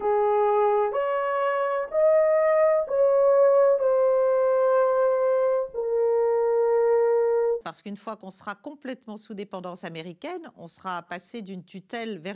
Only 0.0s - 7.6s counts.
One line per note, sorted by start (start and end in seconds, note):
0.00 0.92 G#4
0.92 1.87 C#5
1.91 2.86 D#5
2.87 3.79 C#5
3.79 5.69 C5
5.74 7.61 A#4